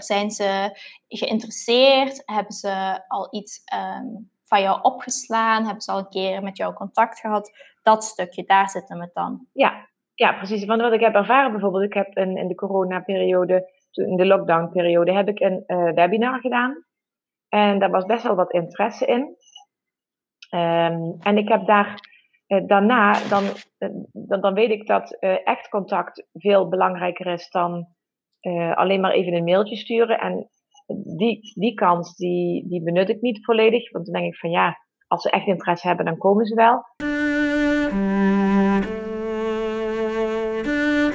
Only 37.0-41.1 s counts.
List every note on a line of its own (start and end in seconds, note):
37.00 37.90 D4
37.90 38.83 G3
38.84 40.65 A3
40.65 41.11 D4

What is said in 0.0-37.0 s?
Zijn ze geïnteresseerd? Hebben ze al iets um, van jou opgeslaan? Hebben ze al een keer met jou contact gehad? Dat stukje, daar zitten we dan. Ja, ja precies. Want wat ik heb ervaren bijvoorbeeld, ik heb in, de coronaperiode, in de lockdownperiode, heb ik een uh, webinar gedaan. En daar was best wel wat interesse in. Um, en ik heb daar uh, daarna, dan, uh, dan, dan, weet ik dat echt contact veel belangrijker is dan alleen maar even een mailtje sturen. En die, die kans, die, die benut ik niet volledig. Want dan denk ik van ja, als ze echt interesse hebben, dan komen ze wel.